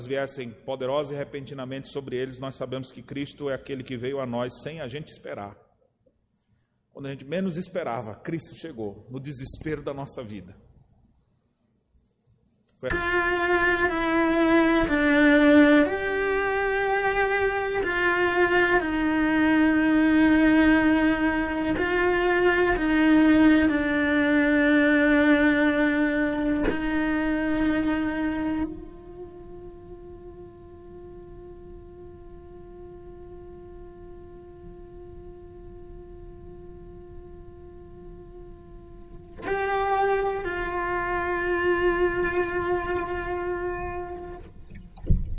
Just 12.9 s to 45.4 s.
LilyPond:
\new Staff \with { instrumentName = "cello" } { \time 4/4 \tempo 4 = 61 f'4 e'4 d'4 g'4~ | g'4 f'4 dis'2~ | dis'4 f'4 dis'4 d'4~ | d'2 dis'2 |
f'1~ | f'1~ | f'2. g'4 | f'1 | }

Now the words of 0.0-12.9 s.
viessem poderosas e repentinamente sobre eles, nós sabemos que Cristo é aquele que veio a nós sem a gente esperar. Quando a gente menos esperava, Cristo chegou no desespero da nossa vida. Foi